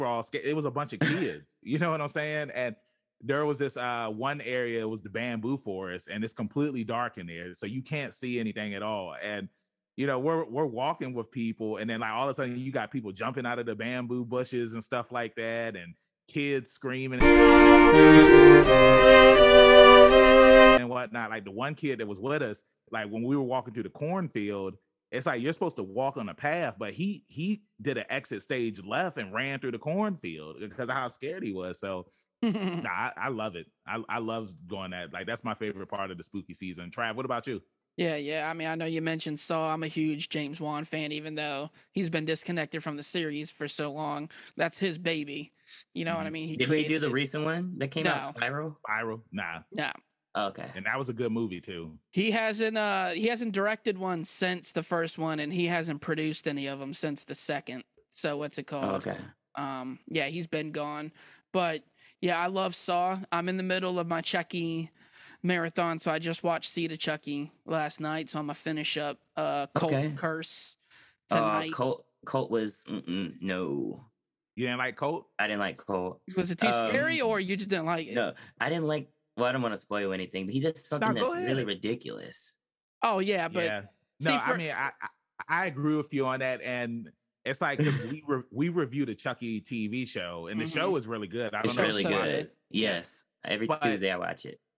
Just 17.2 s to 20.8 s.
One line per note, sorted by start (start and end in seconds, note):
17.20 17.92 A#3
17.20 17.93 D4
17.20 17.93 F4
17.20 18.64 A#4
17.92 18.28 D#3
17.92 18.27 D#4
17.92 18.66 G4
18.27 18.65 D3
18.27 18.63 F4
18.63 18.99 C3
18.63 20.78 G4
18.63 19.37 C5
18.63 19.35 D#5
18.99 19.35 C4
19.35 20.08 B3
19.35 20.07 D5
19.35 20.09 D5
20.08 20.78 C4
20.08 20.78 C5
20.08 20.78 D#5